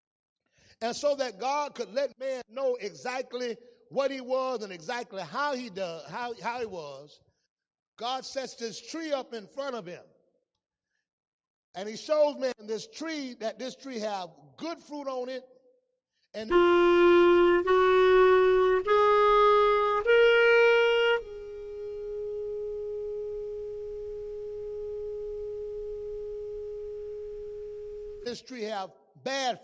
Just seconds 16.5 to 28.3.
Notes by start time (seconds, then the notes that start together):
16.50 F4
17.64 F#4
18.85 G#4
20.05 A#4
21.18 G#4